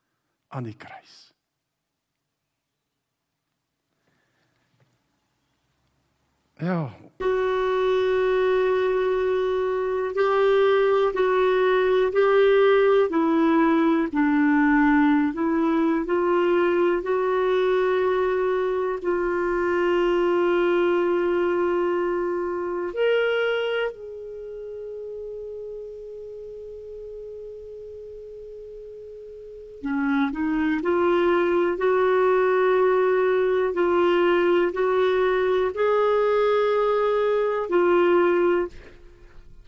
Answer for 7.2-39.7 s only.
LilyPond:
\new Staff \with { instrumentName = "clarinet" } { \time 4/4 \tempo 4 = 61 fis'2. g'4 | fis'4 g'4 e'4 d'4~ | d'16 e'8. f'4 fis'2 | f'1 |
ais'4 gis'2.~ | gis'2. cis'8 dis'8 | f'4 fis'2 f'4 | fis'4 gis'2 f'4 | }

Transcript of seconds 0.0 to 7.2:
aan die kruis. Ja,